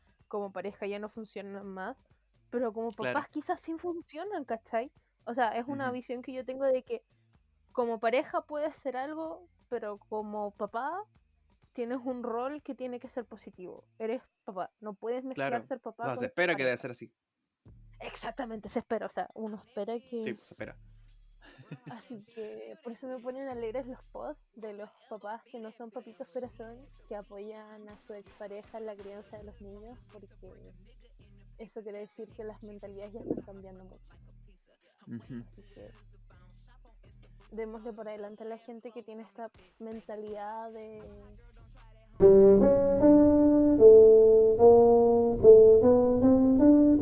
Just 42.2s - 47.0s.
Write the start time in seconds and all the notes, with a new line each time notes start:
42.20 G3
42.60 C#4
43.00 D4
43.78 A3
44.58 A#3
45.42 A3
45.82 B3
46.21 C4
46.59 D4